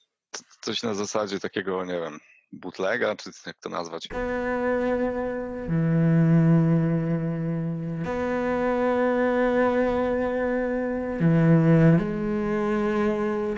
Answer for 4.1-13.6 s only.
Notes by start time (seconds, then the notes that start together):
4.13 B3
5.68 E3
8.04 B3
11.20 E3
11.98 G#3